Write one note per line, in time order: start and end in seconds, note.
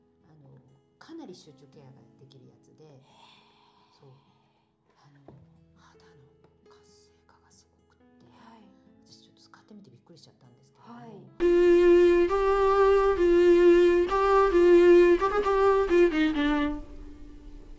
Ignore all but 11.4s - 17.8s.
11.40 12.29 F4
12.29 13.16 G4
13.16 14.06 F4
14.09 14.51 G4
14.51 15.18 F4
15.20 15.31 G4
15.31 15.42 G#4
15.43 15.88 G4
15.89 16.11 F4
16.11 16.33 D#4
16.34 16.79 D4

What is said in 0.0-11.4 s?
あのかなり集中ケアができるやつで。そうあの肌の活性化がすごくってはい。私ちょっと使ってみてびっくりしちゃったんですけれども、はい。